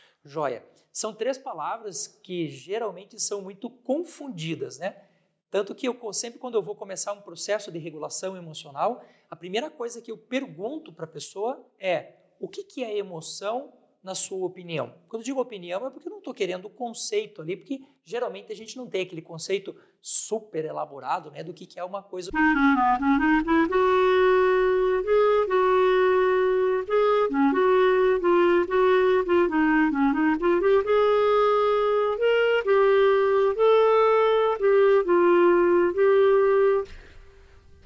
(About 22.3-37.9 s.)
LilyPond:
\new Staff \with { instrumentName = "clarinet" } { \time 4/4 \tempo 4 = 132 dis'8 cis'8 b8 cis'8 dis'8 e'8 fis'4~ | fis'2 gis'4 fis'4~ | fis'2 gis'4 cis'8 fis'8~ | fis'4 f'4 fis'4~ fis'16 f'8 dis'16~ |
dis'8. cis'8 dis'8 f'8 g'8 gis'4~ gis'16~ | gis'4.~ gis'16 ais'4 g'4~ g'16~ | g'8. a'2~ a'16 g'4 | f'2 g'2 | }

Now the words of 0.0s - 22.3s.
Joia. São três palavras que geralmente são muito confundidas, né? Tanto que eu sempre quando eu vou começar um processo de regulação emocional, a primeira coisa que eu pergunto para a pessoa é: o que, que é emoção na sua opinião? Quando eu digo opinião é porque eu não estou querendo o conceito ali, porque geralmente a gente não tem aquele conceito super elaborado né, do que, que é uma coisa